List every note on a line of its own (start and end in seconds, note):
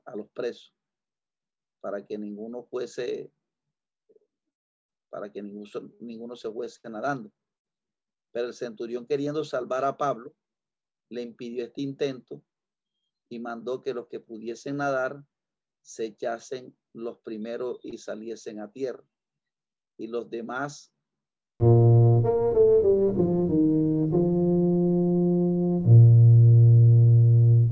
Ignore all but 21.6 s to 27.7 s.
21.60 22.23 A#2
22.23 22.53 A#3
22.53 22.82 A3
22.82 23.14 G3
23.17 23.48 F3
23.48 24.11 D#3
24.12 25.85 F3
25.85 27.71 A#2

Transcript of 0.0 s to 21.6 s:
a los presos para que ninguno fuese, para que ninguno, ninguno se fuese nadando. Pero el centurión queriendo salvar a Pablo, le impidió este intento y mandó que los que pudiesen nadar se echasen los primeros y saliesen a tierra. Y los demás